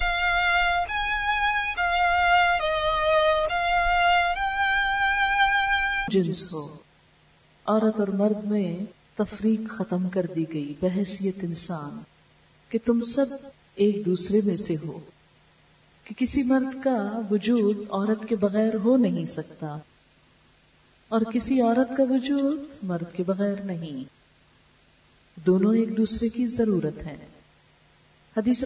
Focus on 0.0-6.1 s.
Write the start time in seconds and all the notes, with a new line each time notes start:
0.00 F5
0.88 G#5
1.76 F5
2.59 D#5
3.49 F5
4.35 G5